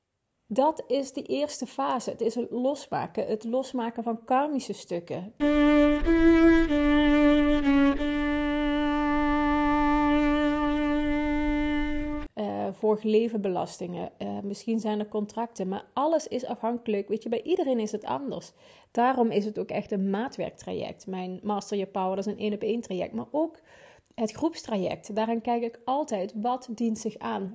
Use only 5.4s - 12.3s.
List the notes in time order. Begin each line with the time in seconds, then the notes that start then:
5.40 D4
6.05 E4
6.68 D4
7.62 C#4
7.97 D4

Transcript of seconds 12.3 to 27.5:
Uh, vorige levenbelastingen. Uh, misschien zijn er contracten. Maar alles is afhankelijk. Weet je, bij iedereen is het anders. Daarom is het ook echt een maatwerktraject. Mijn Master Your Power dat is een één op één traject. Maar ook het groepstraject. Daarin kijk ik altijd wat dient zich aan.